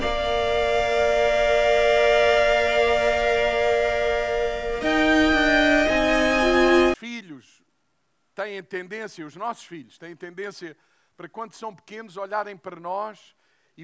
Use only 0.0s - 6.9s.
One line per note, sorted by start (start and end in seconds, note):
0.00 4.81 A#3
0.00 5.85 A#4
0.00 4.80 D5
0.00 4.83 F5
4.80 5.33 D#4
4.80 6.94 D#5
4.80 5.88 G5
5.33 5.86 D4
5.85 6.94 C4
5.85 6.39 D#4
5.85 6.94 G#5
6.42 6.94 F4